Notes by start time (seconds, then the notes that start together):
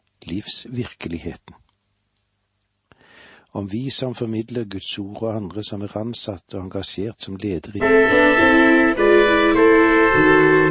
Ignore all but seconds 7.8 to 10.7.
7.80 A3 C4 A4 E5
8.09 B3 D4
8.37 C4 E4
8.96 G#3 F4 B4 D5
9.28 E4
9.53 A3 A4 C5
10.11 D#3 F#4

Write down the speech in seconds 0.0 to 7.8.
livsvirkeligheten. Om vi som formidler Guds ord og andre som er ansatt og engasjert som ledere